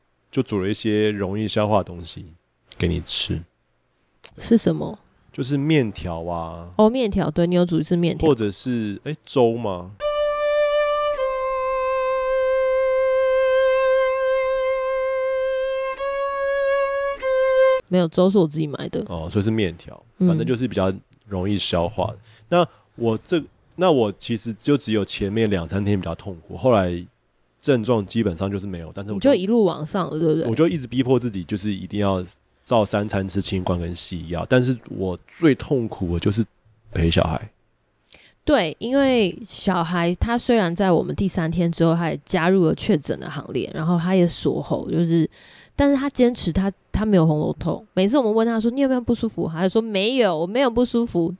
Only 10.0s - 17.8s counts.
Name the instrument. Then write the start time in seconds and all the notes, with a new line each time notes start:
violin
10.00 D5
11.16 C5
15.97 C#5
17.21 C5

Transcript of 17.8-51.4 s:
没有，粥是我自己买的。哦，所以是面条，反正就是比较容易消化那我这，那我其实就只有前面两三天比较痛苦，后来症状基本上就是没有。但是我就，就一路往上了，对不对？我就一直逼迫自己，就是一定要照三餐吃清冠跟西药。但是我最痛苦的就是陪小孩。对，因为小孩他虽然在我们第三天之后，他也加入了确诊的行列，然后他也锁喉，就是，但是他坚持他他没有喉咙痛。每次我们问他说，你有没有不舒服，他就说没有，我没有不舒服。